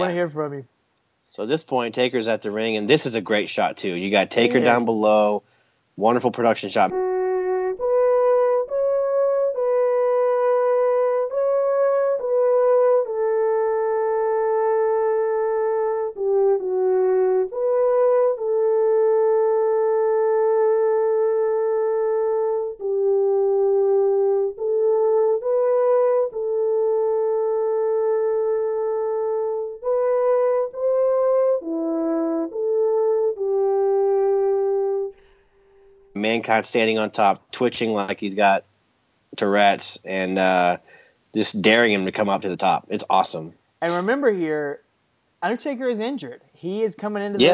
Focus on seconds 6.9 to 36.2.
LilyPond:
\new Staff \with { instrumentName = "horn" } { \time 4/4 \tempo 4 = 68 fis'4 b'4 cis''4 b'4~ | b'4 cis''4 b'4 a'4~ | a'2~ a'8 g'8 fis'4 | b'4 a'2.~ |
a'2 g'2 | a'4 b'4 a'2~ | a'2 b'4 c''4 | e'4 a'4 g'2 | }